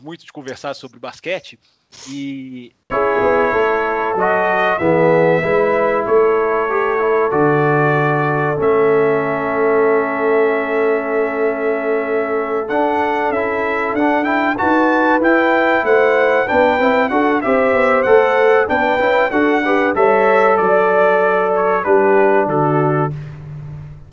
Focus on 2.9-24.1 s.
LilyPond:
<<
  \new Staff \with { instrumentName = "trumpet" } { \time 4/4 \tempo 4 = 95 cis''2 dis''4 e''4~ | e''4 cis''2 d''4~ | d''4 e''2.~ | e''2.~ e''8 fis''8~ |
fis''8 e''4 fis''8 g''8 a''4 g''8~ | g''8 fis''4 g''4 fis''8 e''4 | fis''4 g''4 fis''4 e''4 | d''4. cis''8 b'4 a'4 | }
  \new Staff \with { instrumentName = "horn" } { \time 4/4 gis'4 a'2 gis'4 | b'4 a'2.~ | a'1~ | a'1~ |
a'2~ a'8 b'4.~ | b'8 c''4 b'4 a'8 c''4~ | c''4 b'4 a'8 b'8 cis''4 | d''2 g'4 fis'4 | }
  \new Staff \with { instrumentName = "trombone" } { \time 4/4 e'2 fis'4 b4 | e'2 g'8 e'8 fis'4~ | fis'4 cis'2.~ | cis'2.~ cis'8 d'8~ |
d'8 e'4 d'8 e'8 fis'4 e'8~ | e'4. d'8 e'8 fis'8 g'4 | a'4 d'8 e'8 fis'8 g'8 a'4~ | a'2 d'2 | }
  \new Staff \with { instrumentName = "tuba" } { \time 4/4 cis'8 b8 a4 fis4 e4 | gis4 a2 d4~ | d4 a2.~ | a2.~ a8 d'8~ |
d'8 cis'4 d'4 dis'4 e'8~ | e'8 a4 b8 c'8 d'8 c'8 b8 | a4 b8 cis'8 d'4 g4 | fis2 g4 d4 | }
>>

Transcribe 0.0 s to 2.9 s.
muito de conversar sobre basquete. E,